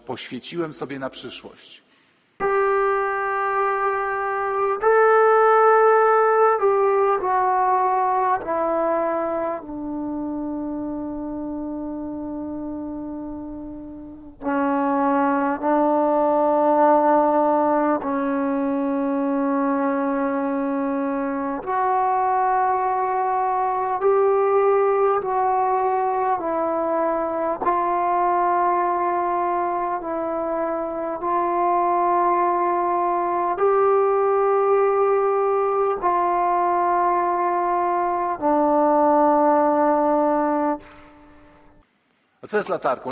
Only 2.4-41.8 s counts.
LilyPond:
\new Staff \with { instrumentName = "trombone" } { \time 4/4 \tempo 4 = 50 g'2 a'4. g'8 | fis'4 e'4 d'2~ | d'2 cis'4 d'4~ | d'4 cis'2. |
fis'2 g'4 fis'4 | e'4 f'2 e'4 | f'2 g'2 | f'2 d'2 | }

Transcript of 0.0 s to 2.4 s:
Poświeciłem sobie na przyszłość.